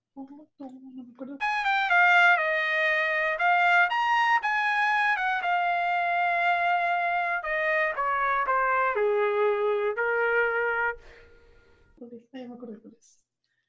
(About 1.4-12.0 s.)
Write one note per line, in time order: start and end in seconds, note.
1.40 1.64 G#5
1.64 1.89 G5
1.89 2.37 F5
2.37 3.38 D#5
3.38 3.89 F5
3.89 4.40 A#5
4.42 5.16 G#5
5.16 5.42 F#5
5.42 7.43 F5
7.43 7.93 D#5
7.95 8.46 C#5
8.47 8.95 C5
8.95 9.96 G#4
9.96 10.97 A#4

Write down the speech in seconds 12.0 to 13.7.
cuál es. Ah, ya me acuerdo cuál es.